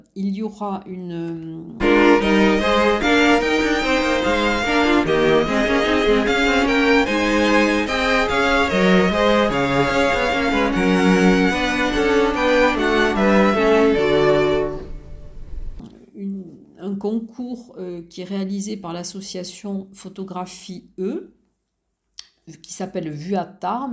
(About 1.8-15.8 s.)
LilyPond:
<<
  \new Staff \with { instrumentName = "violin" } { \time 4/4 \tempo 4 = 148 ais'4 dis''2 f''4 | g''2 f''2 | dis''2. f''4 | g''4 gis''2 g''4 |
f''4 dis''2 f''4~ | f''2 fis''2~ | fis''2 g''4 fis''4 | e''2 d''2 | }
  \new Staff \with { instrumentName = "violin" } { \time 4/4 f'4 ais'4 c''4 ais'4~ | ais'4 c''2 ais'8 f'8 | g'4 gis'2. | ais'4 c''2 dis''4 |
cis''2 c''4 cis''4~ | cis''4. b'8 ais'2 | b'4 a'4 b'4 fis'4 | b'4 a'2. | }
  \new Staff \with { instrumentName = "viola" } { \time 4/4 d'4 dis'4 gis'4 d'4 | dis'2. d'4 | ais4 c'8 cis'8 dis'8 c'8 cis'4~ | cis'4 dis'2 gis'4~ |
gis'4 ais'4 gis'2~ | gis'4 cis'2. | d'1~ | d'4 cis'4 fis'2 | }
  \new Staff \with { instrumentName = "cello" } { \time 4/4 gis4 g4 gis4 ais4 | dis'8 d'8 c'8 ais8 gis4 ais4 | dis4 gis8 ais8 c'8 gis8 cis'8 c'8 | ais4 gis2 c'4 |
cis'4 fis4 gis4 cis4 | cis'8 b8 ais8 gis8 fis2 | b4 cis'4 b4 a4 | g4 a4 d2 | }
>>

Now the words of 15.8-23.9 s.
un concours qui est réalisé par l'association Photographie E, qui s'appelle Vue à Tarbes.